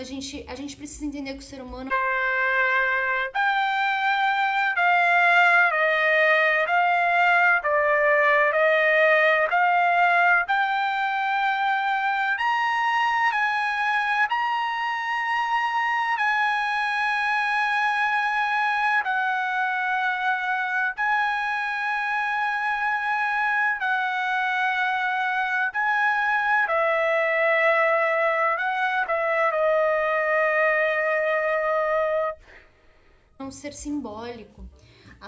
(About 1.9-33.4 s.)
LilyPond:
\new Staff \with { instrumentName = "trumpet" } { \time 4/4 \tempo 4 = 63 c''4. g''4. f''4 | dis''4 f''4 d''4 dis''4 | f''4 g''2 ais''4 | gis''4 ais''2 gis''4~ |
gis''2 fis''2 | gis''2. fis''4~ | fis''4 gis''4 e''2 | fis''8 e''8 dis''2. | }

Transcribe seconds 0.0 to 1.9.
gente a gente precisa entender que o ser humano